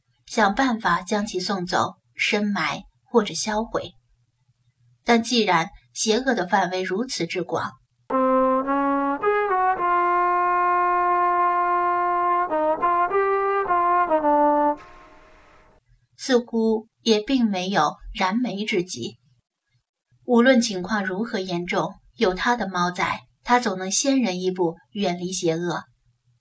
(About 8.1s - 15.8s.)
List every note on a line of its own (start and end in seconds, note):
8.10 8.64 C4
8.64 9.20 C#4
9.22 9.49 G#4
9.49 9.77 F#4
9.77 12.49 F4
12.49 12.77 D#4
12.81 13.09 F4
13.10 13.65 G4
13.67 14.08 F4
14.08 14.21 D#4
14.21 14.76 D4